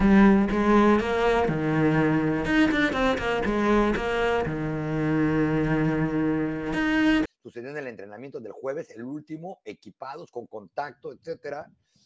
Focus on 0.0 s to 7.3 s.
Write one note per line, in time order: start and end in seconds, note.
0.00 0.48 G3
0.51 0.99 G#3
0.99 1.48 A#3
1.48 2.45 D#3
2.45 2.69 D#4
2.71 2.93 D4
2.93 3.17 C4
3.17 3.42 A#3
3.45 3.94 G#3
3.96 4.45 A#3
4.45 6.73 D#3
6.73 7.22 D#4